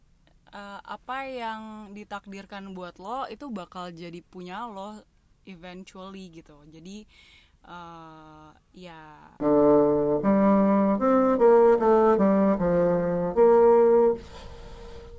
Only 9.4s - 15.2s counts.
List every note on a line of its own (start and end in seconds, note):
9.40 10.19 D3
10.23 10.98 G3
10.98 11.38 C4
11.38 11.78 A#3
11.79 12.17 A3
12.17 12.57 G3
12.58 13.34 F3
13.34 14.13 A#3